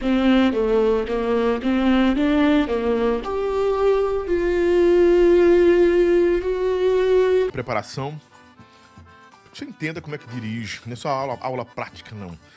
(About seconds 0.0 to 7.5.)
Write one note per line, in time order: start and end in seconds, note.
0.01 0.53 C4
0.53 1.06 A3
1.07 1.61 A#3
1.62 2.15 C4
2.15 2.67 D4
2.67 3.21 A#3
3.23 4.27 G4
4.27 6.41 F4
6.41 7.49 F#4